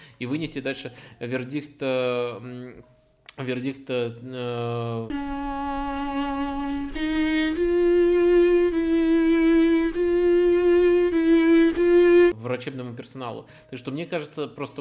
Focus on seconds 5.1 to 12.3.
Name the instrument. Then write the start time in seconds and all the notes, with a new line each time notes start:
viola
5.10 C#4
6.95 D#4
7.55 F4
8.72 E4
9.94 F4
11.12 E4
11.76 F4